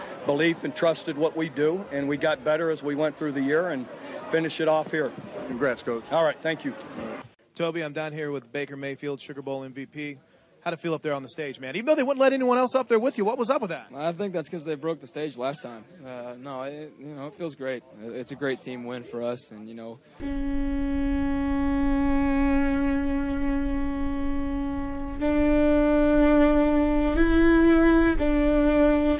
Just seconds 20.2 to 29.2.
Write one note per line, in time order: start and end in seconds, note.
20.20 25.19 C#4
25.19 27.16 D4
27.16 28.16 E4
28.18 29.18 D4